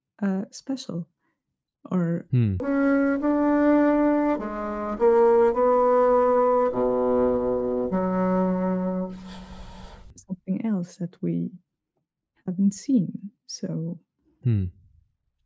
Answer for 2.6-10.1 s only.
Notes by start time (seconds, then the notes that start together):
2.60 C#4
3.20 D4
4.38 G#3
4.99 A#3
5.53 B3
6.72 B2
7.90 F#3